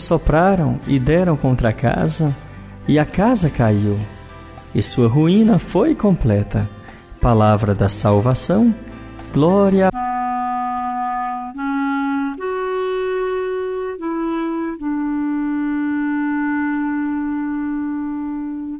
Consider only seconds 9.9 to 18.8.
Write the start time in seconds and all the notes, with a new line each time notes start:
9.92 B3
11.54 C#4
12.37 F#4
13.98 E4
14.77 D4